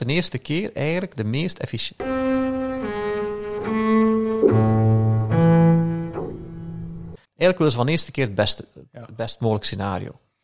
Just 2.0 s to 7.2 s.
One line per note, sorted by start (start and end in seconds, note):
2.00 2.83 C4
2.83 3.66 G#3
3.66 4.50 A3
4.50 5.32 A2
5.32 6.15 E3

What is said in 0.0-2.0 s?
de eerste keer eigenlijk de meest efficiënt.